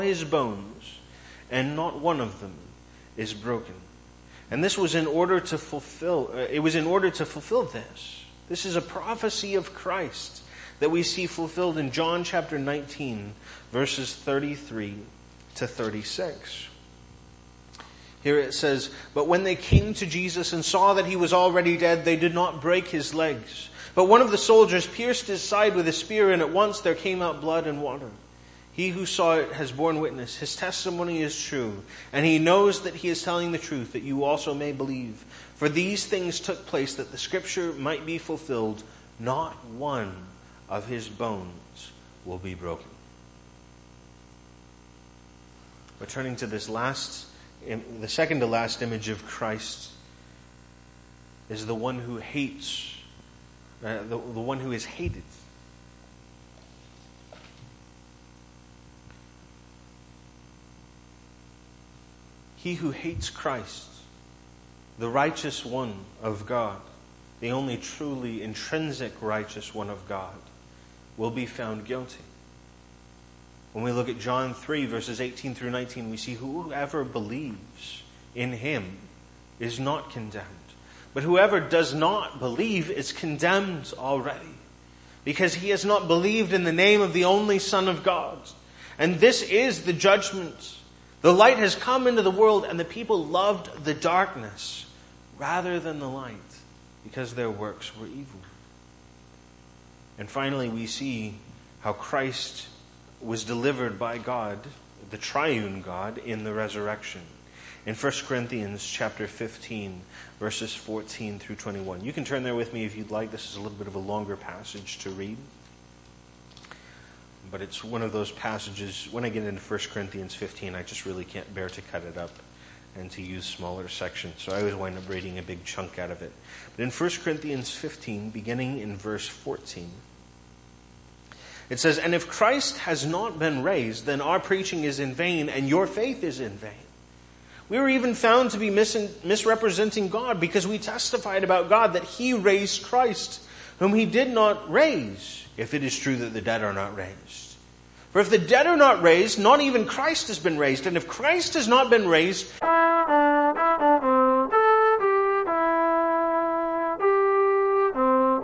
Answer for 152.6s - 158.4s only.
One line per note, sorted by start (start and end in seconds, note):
152.62 153.07 E4
153.07 153.55 D4
153.56 153.79 E4
153.79 154.01 D4
154.01 154.49 C4
154.51 154.99 A4
154.99 155.46 G4
155.46 156.99 E4
156.99 157.94 G4
157.94 158.41 C4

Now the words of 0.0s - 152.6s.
his bones, and not one of them is broken. And this was in order to fulfill, uh, it was in order to fulfill this. This is a prophecy of Christ that we see fulfilled in John chapter 19, verses 33 to 36. Here it says, But when they came to Jesus and saw that he was already dead, they did not break his legs. But one of the soldiers pierced his side with a spear, and at once there came out blood and water. He who saw it has borne witness. His testimony is true, and he knows that he is telling the truth, that you also may believe. For these things took place that the scripture might be fulfilled. Not one of his bones will be broken. But turning to this last, the second to last image of Christ is the one who hates, uh, the, the one who is hated. He who hates Christ, the righteous one of God, the only truly intrinsic righteous one of God, will be found guilty. When we look at John 3, verses 18 through 19, we see whoever believes in him is not condemned. But whoever does not believe is condemned already, because he has not believed in the name of the only Son of God. And this is the judgment the light has come into the world, and the people loved the darkness rather than the light because their works were evil. And finally, we see how Christ was delivered by God, the triune God, in the resurrection. In 1 Corinthians chapter 15, verses 14 through 21. You can turn there with me if you'd like. This is a little bit of a longer passage to read but it's one of those passages, when I get into 1 Corinthians 15, I just really can't bear to cut it up and to use smaller sections. So I always wind up reading a big chunk out of it. But in 1 Corinthians 15, beginning in verse 14, it says, And if Christ has not been raised, then our preaching is in vain and your faith is in vain. We were even found to be mis- misrepresenting God because we testified about God that He raised Christ, whom He did not raise if it is true that the dead are not raised. For if the dead are not raised, not even Christ has been raised. And if Christ has not been raised,